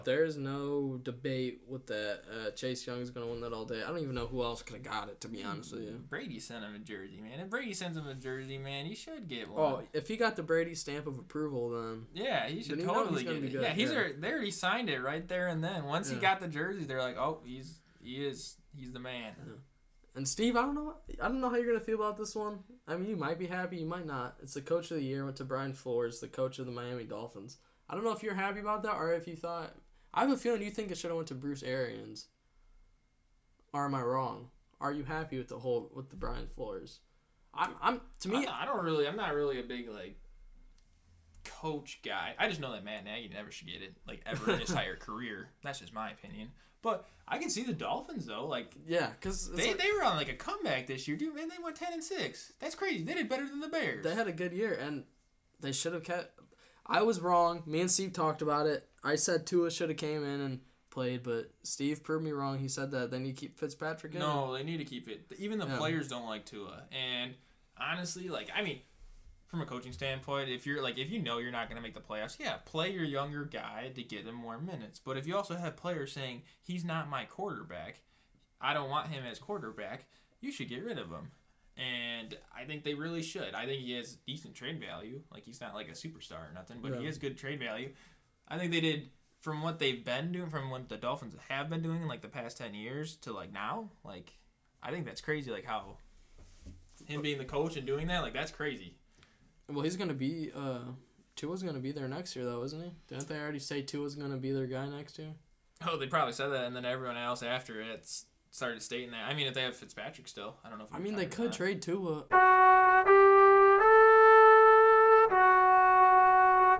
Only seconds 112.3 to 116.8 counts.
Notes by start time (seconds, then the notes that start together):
112.31 F#4
113.05 G4
113.79 A4
115.30 F#4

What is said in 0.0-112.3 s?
there's no debate with that. Uh, Chase is gonna win that all day. I don't even know who else could have got it, to be honest with you. Brady sent him a jersey, man. If Brady sends him a jersey, man, he should get one. Oh, if he got the Brady stamp of approval, then Yeah, he should totally get be it. good, Yeah, he's yeah. already, they already signed it right there and then. Once he got the jersey, they're like, oh, he's he is he's the man. And Steve, I don't know, I don't know how you're gonna feel about this one. I mean, you might be happy, you might not. It's the coach of the year went to Brian Flores, the coach of the Miami Dolphins. I don't know if you're happy about that or if you thought. I have a feeling you think it should have went to Bruce Arians. Or am I wrong? Are you happy with the whole with the Brian Flores? I'm, I'm to me. I, I don't really. I'm not really a big like coach guy. I just know that Matt Nagy never should get it, like ever in his entire career. That's just my opinion. But I can see the Dolphins though, like Yeah, because they, they were on like a comeback this year, dude. Man, they went ten and six. That's crazy. They did better than the Bears. they had a good year and they should have kept. I was wrong. Me and Steve talked about it. I said Tua should have came in and played, but Steve proved me wrong. He said that then you keep Fitzpatrick in. No, they need to keep it. Even the Yeah. players don't like Tua. And honestly, like I mean, from a coaching standpoint, if you're like if you know you're not gonna make the playoffs, yeah, play your younger guy to get him more minutes. But if you also have players saying he's not my quarterback, I don't want him as quarterback, you should get rid of him. And I think they really should. I think he has decent trade value. Like he's not like a superstar or nothing, but he has good trade value. I think they did from what they've been doing, from what the Dolphins have been doing in like the past ten years to like now. Like, I think that's crazy. Like how him being the coach and doing that, like that's crazy. Well, he's gonna be. uh Tua's gonna be there next year, though, isn't he? Didn't they already say Tua's gonna be their guy next year? Oh, they probably said that, and then everyone else after it started stating that. I mean, if they have Fitzpatrick still, I don't know. if I mean, they could trade Tua.